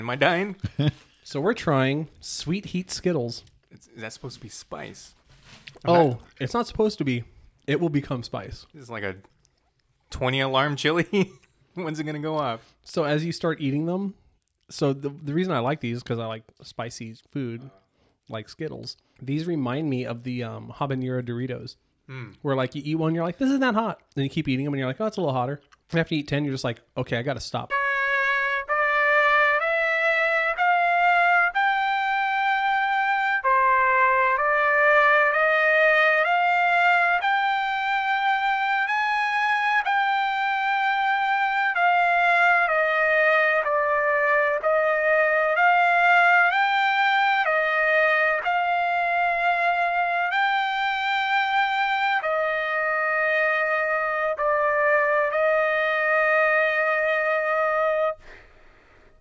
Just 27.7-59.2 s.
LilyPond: \new Staff \with { instrumentName = "trumpet" } { \time 4/4 \tempo 4 = 63 cis''4 d''4 e''4 f''4 | g''2 c''4 d''4 | dis''4 f''4 g''4.~ g''16 gis''16~ | gis''8. g''2 f''4 dis''16~ |
dis''8. d''4 dis''4 f''4 g''16~ | g''8. dis''4 f''2 g''16~ | g''4.~ g''16 dis''2~ dis''16 | d''4 dis''2. | }